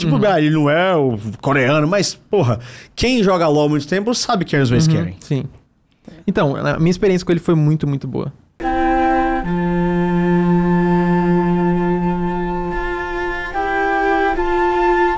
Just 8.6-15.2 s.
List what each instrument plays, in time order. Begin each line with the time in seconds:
8.60 cello C4, viola E4, saxophone C5, flute G5
9.43 cello F3, viola F4, flute A5
12.71 cello F4
13.52 cello E4, viola G4, flute G5
14.34 viola F4, cello F4, flute A5